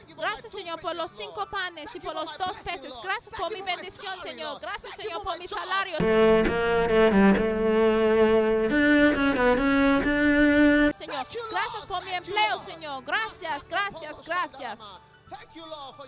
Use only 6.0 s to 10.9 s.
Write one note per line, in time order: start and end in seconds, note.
6.00 6.44 A3
6.47 6.89 A#3
6.89 7.12 A3
7.12 7.34 G3
7.37 8.70 A3
8.70 9.15 D4
9.15 9.36 C#4
9.36 9.57 B3
9.57 10.02 C#4
10.03 10.91 D4